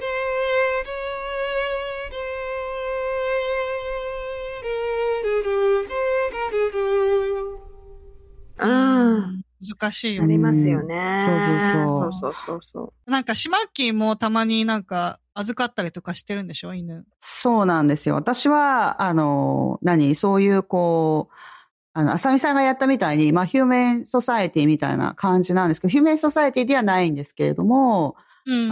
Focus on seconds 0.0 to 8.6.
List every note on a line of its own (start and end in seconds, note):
0.00 0.84 C5
0.84 2.10 C#5
2.11 4.62 C5
4.62 5.23 A#4
5.23 5.44 G#4
5.44 5.86 G4
5.89 6.31 C5
6.32 6.51 A#4
6.51 6.72 G#4
6.72 7.56 G4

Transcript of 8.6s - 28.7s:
うん。難しいよね。なりますよね。そうそうそうそうそうそうなんか、シマッキーもたまになんか預かったりとかしてるんでしょ犬。そうなんですよ。私は、あの、何？そういう、こう、あの、浅見さんがやったみたいに、まあ、ヒューメンソサエティみたいな感じなんですけど、ヒューメンソサエティではないんですけれども、うん。